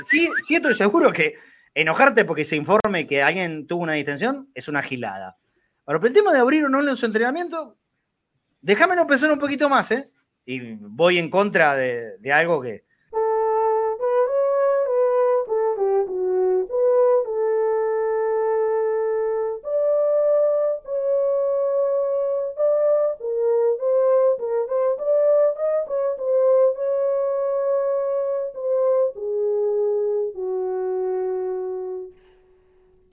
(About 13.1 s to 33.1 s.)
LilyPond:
\new Staff \with { instrumentName = "horn" } { \time 4/4 \tempo 4 = 101 a'4. b'8 cis''4 b'4 | a'8 g'8 fis'4 b'4 a'4~ | a'2. d''4~ | d''4 cis''2. |
d''4 ais'4 c''4 ais'8 c''8 | d''4 dis''8 cis''8 c''4 cis''4~ | cis''2 c''4 gis'4~ | gis'4 fis'2. | }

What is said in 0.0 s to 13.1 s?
Sí, siento seguro que enojarte porque se informe que alguien tuvo una distensión es una gilada. Ahora, pero el tema de abrir o no los entrenamientos, déjame pensar un poquito más, ¿eh? Y voy en contra de algo que,